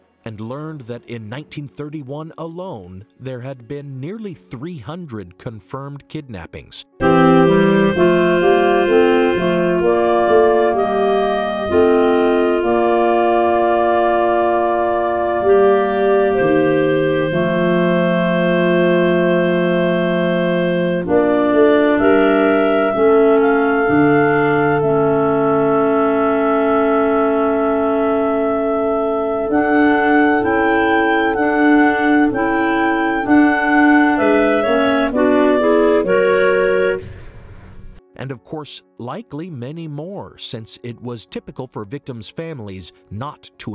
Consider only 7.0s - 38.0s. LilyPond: <<
  \new Staff \with { instrumentName = "clarinet" } { \time 4/4 \tempo 4 = 64 c''2. d''4 | dis''2 d''2~ | d''2 c''2~ | c''2. d''4 |
e''4. f''4. e''4~ | e''1 | fis''4 g''4 fis''4 g''4 | fis''4 e''4 d''4 cis''4 | }
  \new Staff \with { instrumentName = "clarinet" } { \time 4/4 g'4 f'2. | g'4 f'2.~ | f'4 g'2 f'4~ | f'1 |
ais'4 a'2.~ | a'1~ | a'1~ | a'4 b'8 cis''8 fis'8 gis'8 ais'4 | }
  \new Staff \with { instrumentName = "clarinet" } { \time 4/4 c'8 g8 a8 ais8 c'8 a8 ais4~ | ais4 c'4 ais2~ | ais2. a4~ | a2. d'4~ |
d'4 cis'4 d'4 cis'4~ | cis'1 | d'4 e'4 d'4 e'4 | d'4. cis'8 d'8 e'8 fis'4 | }
  \new Staff \with { instrumentName = "tuba" } { \time 4/4 e4 f8 g8 a8 f8 ais8 a8 | g4 a4 ais2~ | ais4 g4 dis4 f4~ | f2. ais8 a8 |
g4 a4 d4 a4~ | a1 | d'4 cis'4 d'4 cis'4 | d'4 gis8 ais8 b4 fis4 | }
>>